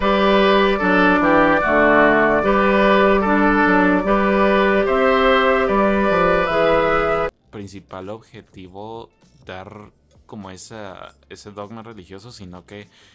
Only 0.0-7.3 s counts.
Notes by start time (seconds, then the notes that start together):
0.00 G3 G4 B4 D5
0.78 F#3 D4 A4
1.19 E3 G4
1.60 A3 F#4
1.67 D3
2.42 G3 G4 B4
3.20 D4 A4
3.66 F#3
4.03 G3 G4 B4
4.85 C4 C5 E5
5.67 G3 B4 D5
6.09 F3
6.46 E3 G#4 E5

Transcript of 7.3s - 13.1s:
principal objetivo dar como esa, ese dogma religioso, sino que